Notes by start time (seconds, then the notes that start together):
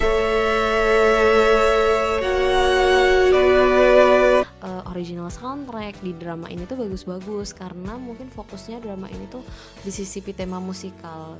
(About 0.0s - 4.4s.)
0.00 A3 A4 C#5 E5
2.20 A#3 F#4 F#5
3.31 B3 B4 D5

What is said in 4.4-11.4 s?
uh, original soundtrack di drama ini tuh bagus-bagus karena mungkin fokusnya drama ini tuh disisipi tema musikal.